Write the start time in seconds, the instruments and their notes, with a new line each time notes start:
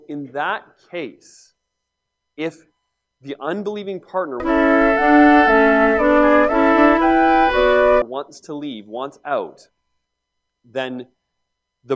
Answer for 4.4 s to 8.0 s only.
4.40 bassoon C#4, clarinet E4, flute E5
4.47 oboe A4
4.96 clarinet D4, bassoon D4, flute F#5
5.46 bassoon A3, clarinet C#4, flute E5
5.97 bassoon B3, clarinet D4, flute D5
6.21 oboe G#4
6.48 bassoon C#4, clarinet E4, oboe A4, flute E5
6.75 bassoon D4
6.97 bassoon E4, oboe B4, flute G5
7.49 bassoon B3, clarinet F#4, flute D5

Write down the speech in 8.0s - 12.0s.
wants to leave, wants out, then the